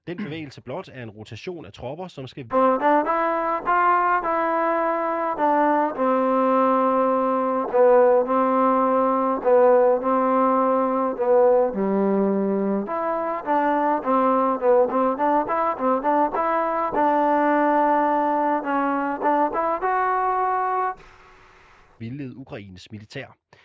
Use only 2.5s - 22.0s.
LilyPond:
\new Staff \with { instrumentName = "trombone" } { \time 4/4 \tempo 4 = 104 c'8 d'8 e'4 f'4 e'4~ | e'4 d'4 c'2~ | c'4 b4 c'2 | b4 c'2 b4 |
g2 e'4 d'4 | c'4 b8 c'8 d'8 e'8 c'8 d'8 | e'4 d'2. | cis'4 d'8 e'8 fis'2 | }